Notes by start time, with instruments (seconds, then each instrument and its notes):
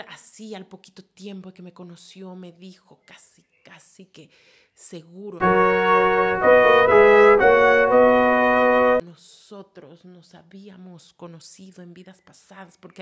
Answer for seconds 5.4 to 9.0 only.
5.40 tuba F#3, trombone F#4, horn A#4, trumpet C#5
6.40 tuba B3, horn B4, trumpet D#5
6.64 tuba A#3
6.87 tuba G#3, trombone G#4, trumpet E5
7.38 tuba A#3, trombone F#4, horn C#5, trumpet F#5
7.88 tuba B3, horn B4, trumpet D#5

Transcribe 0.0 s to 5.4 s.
así al poquito tiempo que me conoció me dijo casi, casi que seguro